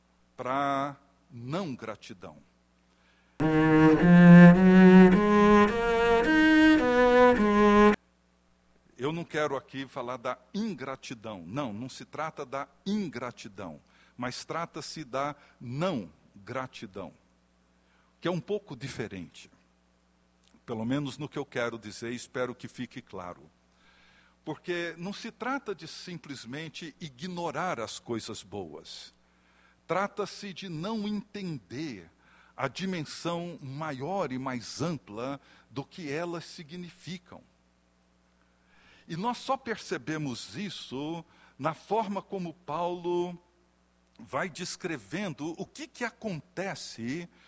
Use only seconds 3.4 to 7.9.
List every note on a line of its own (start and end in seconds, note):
3.40 3.97 D#3
4.02 4.55 F3
4.55 5.11 F#3
5.13 5.68 G#3
5.68 6.25 A#3
6.25 6.79 D#4
6.79 7.35 B3
7.37 7.94 G#3